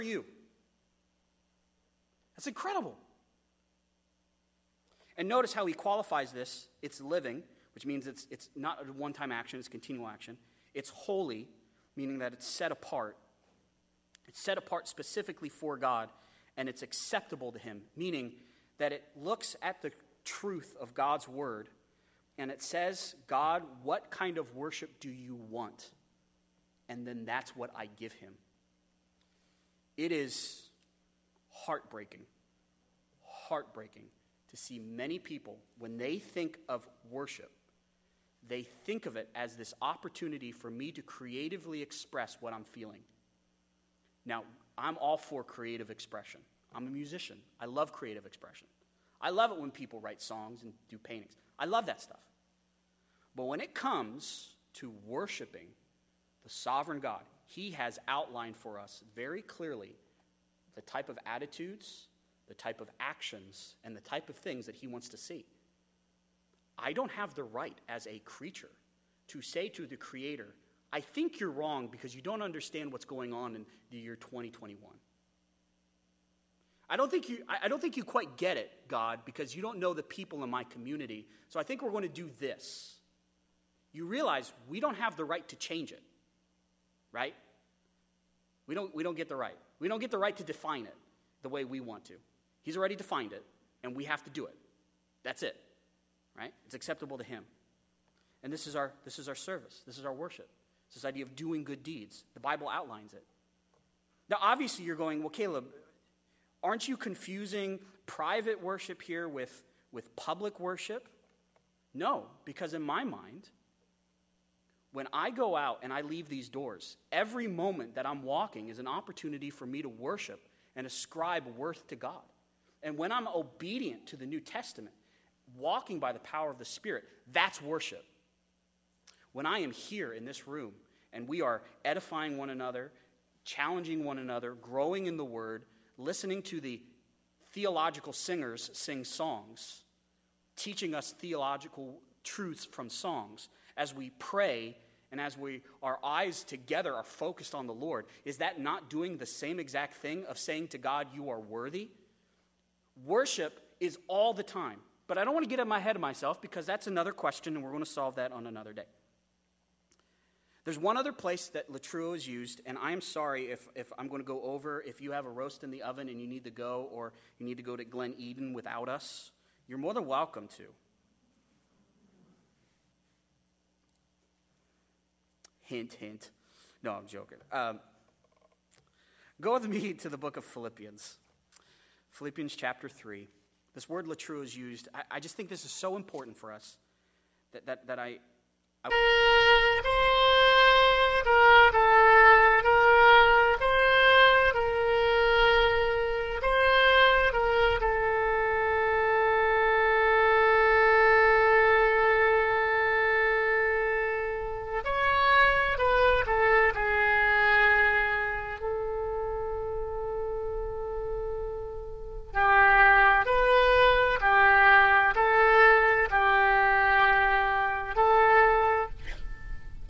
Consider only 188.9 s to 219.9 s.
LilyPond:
\new Staff \with { instrumentName = "oboe" } { \time 4/4 \tempo 4 = 64 ais'4 c''4. ais'8 a'4 | ais'4 c''4 ais'2 | c''4 ais'8 a'2~ a'8~ | a'1~ |
a'4 cis''4 b'8 a'8 gis'4~ | gis'4 a'2.~ | a'4 g'4 b'4 g'4 | a'4 g'2 a'4 | }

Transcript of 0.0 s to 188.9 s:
you. That's incredible. And notice how he qualifies this it's living, which means it's, it's not a one time action, it's continual action. It's holy, meaning that it's set apart. It's set apart specifically for God and it's acceptable to him, meaning that it looks at the truth of God's word and it says, God, what kind of worship do you want? And then that's what I give him. It is heartbreaking, heartbreaking to see many people, when they think of worship, they think of it as this opportunity for me to creatively express what I'm feeling. Now, I'm all for creative expression. I'm a musician. I love creative expression. I love it when people write songs and do paintings. I love that stuff. But when it comes to worshiping the sovereign God, He has outlined for us very clearly the type of attitudes, the type of actions, and the type of things that He wants to see. I don't have the right as a creature to say to the Creator, I think you're wrong because you don't understand what's going on in the year 2021. I don't, think you, I don't think you quite get it, God, because you don't know the people in my community. So I think we're going to do this. You realize we don't have the right to change it, right? We don't, we don't get the right. We don't get the right to define it the way we want to. He's already defined it, and we have to do it. That's it, right? It's acceptable to Him. And this is our, this is our service, this is our worship. It's this idea of doing good deeds. The Bible outlines it. Now, obviously, you're going, well, Caleb, aren't you confusing private worship here with, with public worship? No, because in my mind, when I go out and I leave these doors, every moment that I'm walking is an opportunity for me to worship and ascribe worth to God. And when I'm obedient to the New Testament, walking by the power of the Spirit, that's worship. When I am here in this room and we are edifying one another, challenging one another, growing in the Word, listening to the theological singers sing songs, teaching us theological truths from songs as we pray and as we our eyes together are focused on the Lord, is that not doing the same exact thing of saying to God, You are worthy? Worship is all the time. But I don't want to get in my head of myself because that's another question, and we're going to solve that on another day. There's one other place that Latreuo is used, and I'm sorry if, if I'm going to go over. If you have a roast in the oven and you need to go, or you need to go to Glen Eden without us, you're more than welcome to. Hint, hint. No, I'm joking. Um, go with me to the book of Philippians. Philippians chapter 3. This word Latreuo is used. I, I just think this is so important for us that, that, that I, I